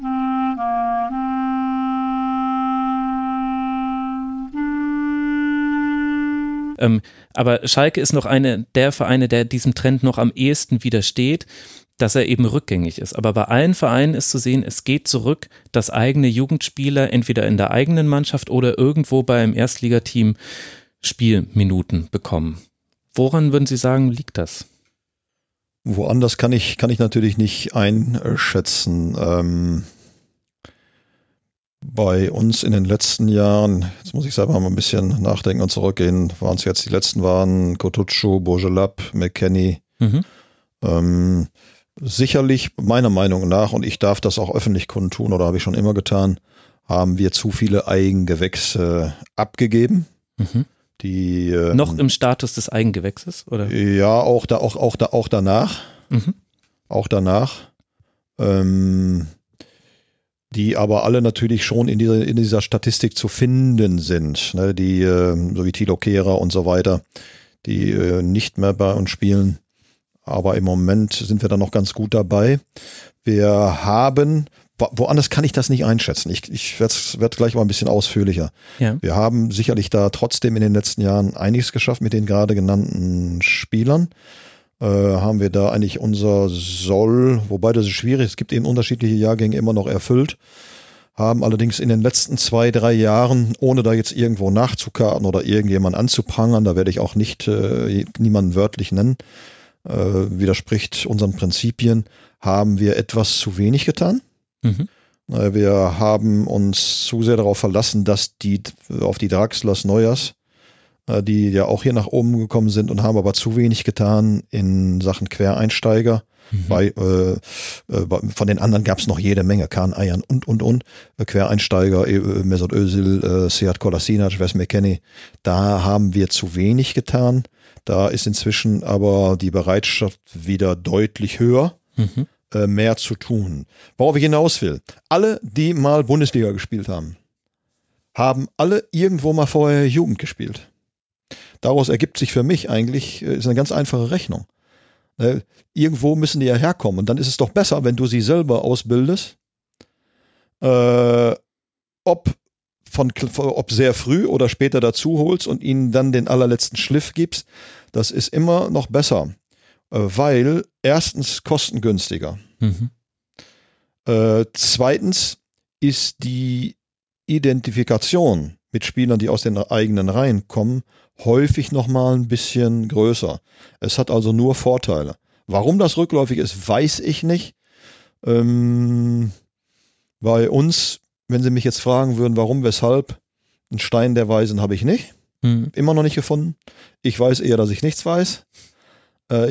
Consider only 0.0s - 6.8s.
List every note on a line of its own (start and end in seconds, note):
0.00 0.56 C4
0.56 1.09 A#3
1.09 4.49 C4
4.53 6.76 D4